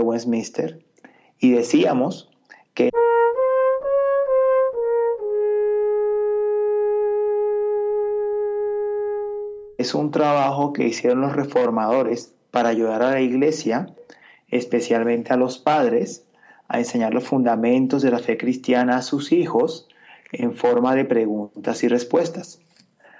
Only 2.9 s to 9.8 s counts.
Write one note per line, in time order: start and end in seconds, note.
2.93 3.34 A#4
3.34 3.80 C5
3.81 4.26 C#5
4.26 4.72 C5
4.73 5.18 A#4
5.18 9.76 G#4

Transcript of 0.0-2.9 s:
Westminster y decíamos que